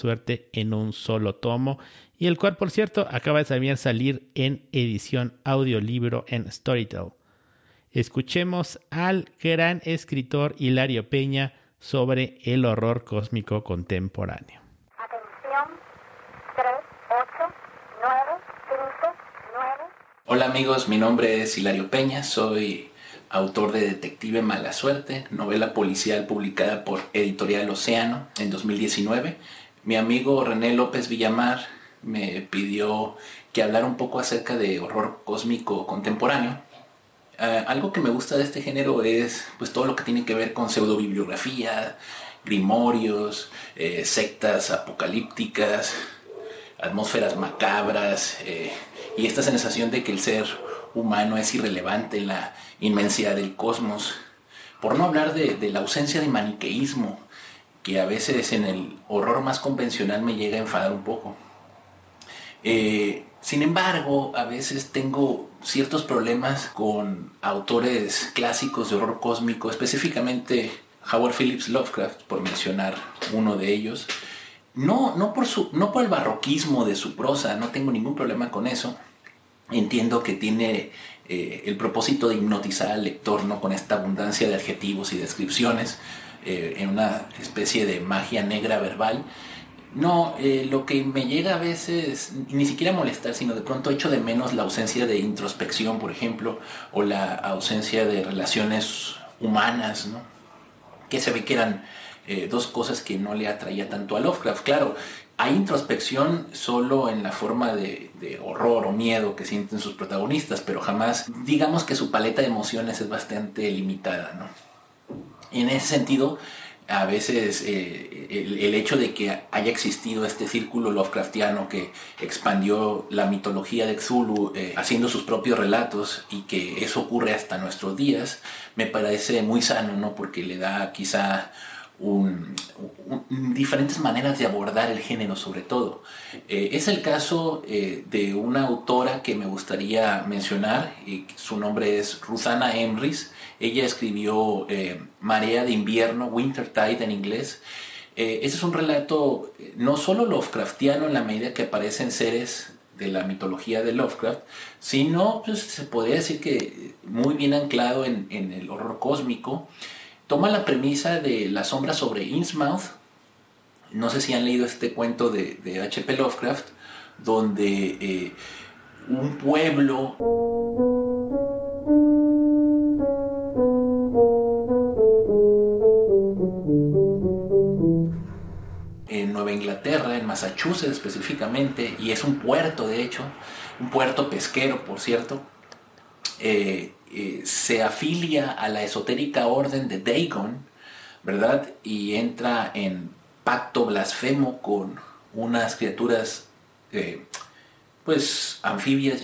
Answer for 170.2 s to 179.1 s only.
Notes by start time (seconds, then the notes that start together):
170.20 A#3
170.76 B3
171.30 C#4
171.86 D4
172.98 C#4
173.55 B3
174.14 A#3
174.67 B3
174.96 A3
175.27 G#3
175.80 A3
176.08 G3
176.39 F#3
176.65 D3
176.92 G3
177.22 F#3
177.49 G3
177.79 E3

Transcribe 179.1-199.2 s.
en Nueva Inglaterra, en Massachusetts específicamente, y es un puerto de hecho, un puerto pesquero por cierto, eh, eh, se afilia a la esotérica orden de Dagon, ¿verdad? Y entra en pacto blasfemo con unas criaturas, pues, anfibias